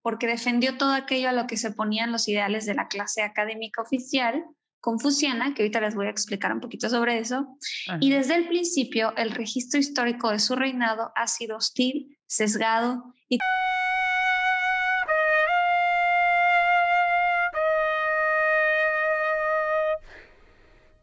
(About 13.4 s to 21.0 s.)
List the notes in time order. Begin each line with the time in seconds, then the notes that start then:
13.40 F#5
15.07 D#5
15.46 F5
17.53 D#5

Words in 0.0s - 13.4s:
Porque defendió todo aquello a lo que se ponían los ideales de la clase académica oficial confuciana, que ahorita les voy a explicar un poquito sobre eso. Y desde el principio, el registro histórico de su reinado ha sido hostil, sesgado y